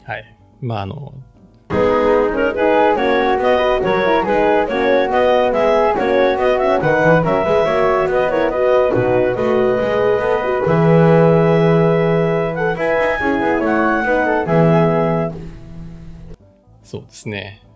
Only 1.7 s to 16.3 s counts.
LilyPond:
<<
  \new Staff \with { instrumentName = "clarinet" } { \time 4/4 \tempo 4 = 141 gis'4. ais'8 b'4 cis''4 | dis''4 cis''4 b'4 cis''4 | dis''4 e''4 cis''4 dis''8 e''8 | fis''4 e''2 dis''8 cis''8 |
dis''4 b'4 dis''2~ | dis''4 e''2.~ | e''4. fis''8 gis''2 | fis''2 e''2 | }
  \new Staff \with { instrumentName = "flute" } { \time 4/4 dis'2 gis'4 fis'4~ | fis'8 b'8 ais'4 gis'4 fis'4~ | fis'4 gis'4 fis'2 | b'4 ais'8 b'8 cis''4 b'8 ais'8 |
b'4 fis'4 b'2~ | b'1~ | b'2 e''4 gis'4 | cis''4 b'8 a'8 gis'2 | }
  \new Staff \with { instrumentName = "horn" } { \time 4/4 b4. cis'8 dis'4 cis'4 | b8 fis'4 e'8 dis'4 cis'4 | b2 cis'4 b8 cis'8 | dis'4 cis'8 gis'8 fis'4. e'8 |
fis'4 dis'4 fis'4 gis'4 | a'8 fis'8 gis'2.~ | gis'4. a'8 b'4 e'4~ | e'4 dis'4 b2 | }
  \new Staff \with { instrumentName = "double bass" } { \time 4/4 gis2. ais4 | b4 fis4 gis4 ais4 | b4 gis4 ais4 b4 | dis8 e8 fis8 gis8 ais4 b4~ |
b4 b,4 a4 gis4 | b4 e2.~ | e2 e'8 dis'8 cis'8 b8 | a4 b4 e2 | }
>>